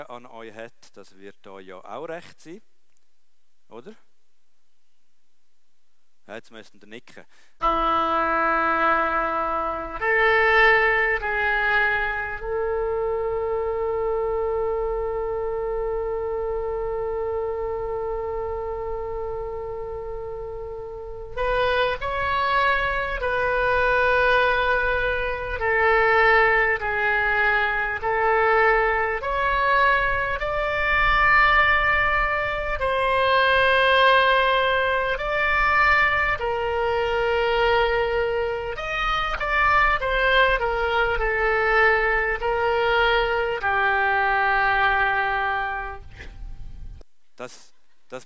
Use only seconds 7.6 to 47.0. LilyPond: \new Staff \with { instrumentName = "oboe" } { \time 4/4 \tempo 4 = 50 e'2 a'4 gis'4 | a'1~ | a'2.~ a'8 b'8 | cis''4 b'2 a'4 |
gis'4 a'4 cis''4 d''4~ | d''4 c''2 d''4 | ais'2 dis''8 d''8 c''8 ais'8 | a'4 ais'4 g'2 | }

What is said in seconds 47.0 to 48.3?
Das, dass